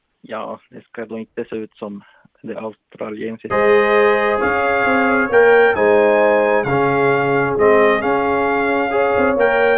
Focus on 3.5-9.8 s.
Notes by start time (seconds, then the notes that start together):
3.50 G#3 G#4 C5 D#5
4.39 C#4 C#5 F5
4.85 C4
5.29 A#3 A#4 G5
5.75 G#3 D#4 C5 G#5
6.63 C#3 C#4 G#4 F5
7.57 G#3 C4 D#5
8.00 C#4 F5
8.90 G#4 C#5
9.17 C4
9.36 A#3 A#4 G5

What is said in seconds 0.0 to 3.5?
Ja, es ska då inte se ut som